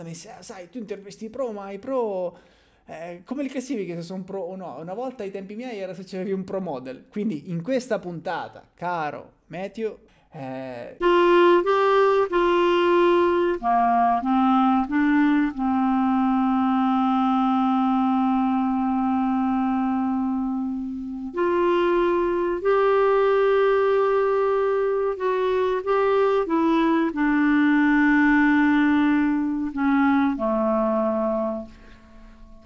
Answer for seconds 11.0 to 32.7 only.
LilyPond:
\new Staff \with { instrumentName = "clarinet" } { \time 4/4 \tempo 4 = 93 f'4 g'4 f'2 | ais4 c'4 d'4 c'4~ | c'1~ | c'1 |
f'2 g'2~ | g'2 fis'4 g'4 | e'4 d'2.~ | d'4 cis'4 a2 | }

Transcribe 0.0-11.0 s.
mi disse, ah, sai, tu intervisti pro, ma i pro, eh, come li classifichi se sono pro o no? Una volta ai tempi miei era se c'avevi un pro model, quindi in questa puntata, caro Matthew, eh,